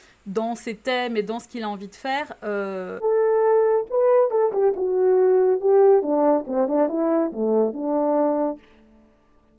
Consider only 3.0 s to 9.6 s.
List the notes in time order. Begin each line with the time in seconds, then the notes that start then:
3.00 A4
3.90 B4
4.30 A4
4.52 G4
4.76 F#4
5.60 G4
6.02 D4
6.47 C4
6.68 D4
6.88 E4
7.32 A3
7.73 D4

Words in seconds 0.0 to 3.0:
dans ses thèmes et dans ce qu'il a envie de faire.